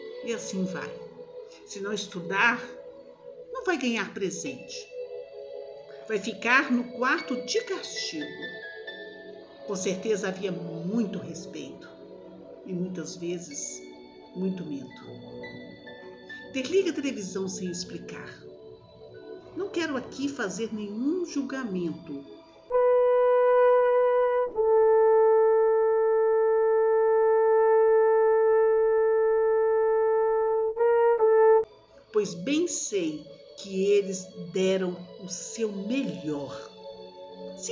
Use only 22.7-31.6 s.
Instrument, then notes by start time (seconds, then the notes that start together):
horn
22.70 B4
24.54 A4
30.76 A#4
31.19 A4